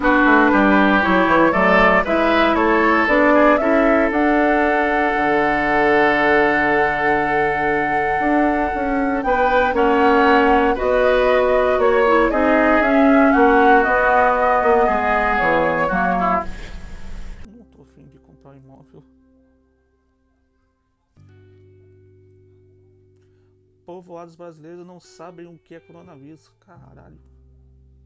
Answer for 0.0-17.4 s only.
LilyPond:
<<
  \new Staff \with { instrumentName = "flute" } { \time 4/4 \tempo 4 = 117 b'2 cis''4 d''4 | e''4 cis''4 d''4 e''4 | fis''1~ | fis''1~ |
fis''2 g''4 fis''4~ | fis''4 dis''2 cis''4 | dis''4 e''4 fis''4 dis''4~ | dis''2 cis''2 | }
  \new Staff \with { instrumentName = "oboe" } { \time 4/4 fis'4 g'2 a'4 | b'4 a'4. gis'8 a'4~ | a'1~ | a'1~ |
a'2 b'4 cis''4~ | cis''4 b'2 cis''4 | gis'2 fis'2~ | fis'4 gis'2 fis'8 e'8 | }
  \new Staff \with { instrumentName = "clarinet" } { \time 4/4 d'2 e'4 a4 | e'2 d'4 e'4 | d'1~ | d'1~ |
d'2. cis'4~ | cis'4 fis'2~ fis'8 e'8 | dis'4 cis'2 b4~ | b2. ais4 | }
  \new Staff \with { instrumentName = "bassoon" } { \time 4/4 b8 a8 g4 fis8 e8 fis4 | gis4 a4 b4 cis'4 | d'2 d2~ | d1 |
d'4 cis'4 b4 ais4~ | ais4 b2 ais4 | c'4 cis'4 ais4 b4~ | b8 ais8 gis4 e4 fis4 | }
>>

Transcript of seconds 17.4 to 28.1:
não tô afim de comprar um imóvel. Povoados brasileiros não sabem o que é coronavírus. Caralho.